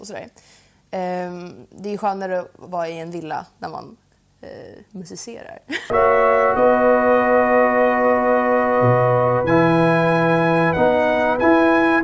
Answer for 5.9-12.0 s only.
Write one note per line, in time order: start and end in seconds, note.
5.90 6.55 A#3
5.90 9.46 F#4
5.90 6.56 C#5
5.90 6.55 E5
6.55 8.81 B3
6.55 12.03 B4
6.55 9.45 D#5
8.81 9.44 B2
9.44 10.73 E3
9.44 10.75 E4
9.44 10.73 G#5
10.73 11.41 B3
10.73 11.38 D#4
10.73 11.37 F#5
11.38 12.03 E4
11.38 12.03 G#5